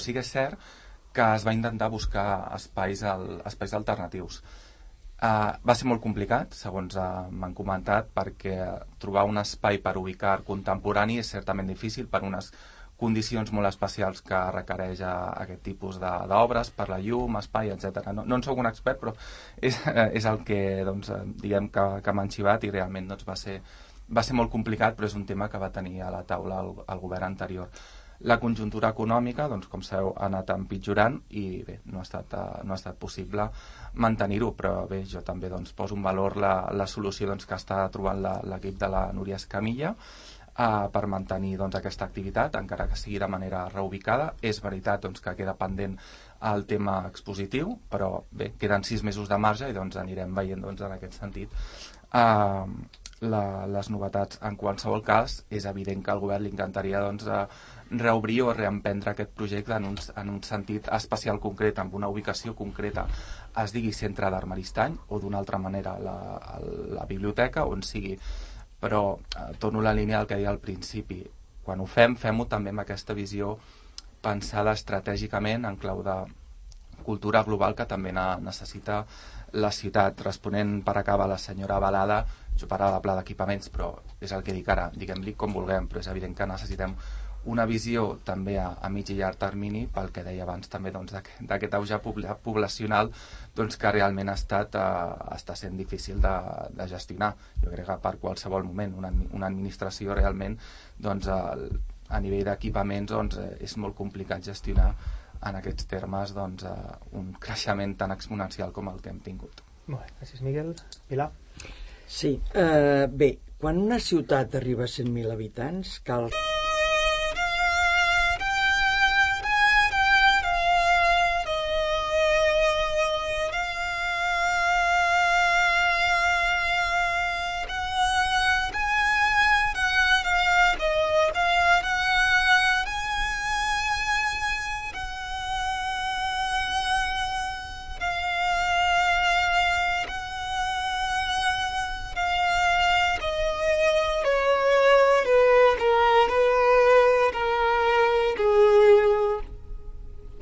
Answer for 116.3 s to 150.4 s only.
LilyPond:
\new Staff \with { instrumentName = "violin" } { \time 4/4 \tempo 4 = 58 dis''4 f''4 g''4 gis''8 g''8 | f''4 dis''2 f''4~ | f''2. fis''4 | gis''4 fis''8 f''8 dis''8 f''8 fis''4 |
gis''2 fis''2~ | fis''4 f''2 fis''4~ | fis''4 f''4 dis''4 cis''4 | b'8 ais'8 b'4 ais'4 gis'4 | }